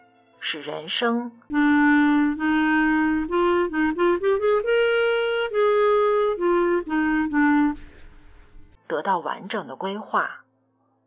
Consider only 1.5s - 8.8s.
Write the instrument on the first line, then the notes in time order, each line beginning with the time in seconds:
clarinet
1.50 D4
2.36 D#4
3.28 F4
3.69 D#4
3.95 F4
4.20 G4
4.39 G#4
4.63 A#4
5.51 G#4
6.37 F4
6.86 D#4
7.28 D4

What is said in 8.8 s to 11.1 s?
得到完整的规划，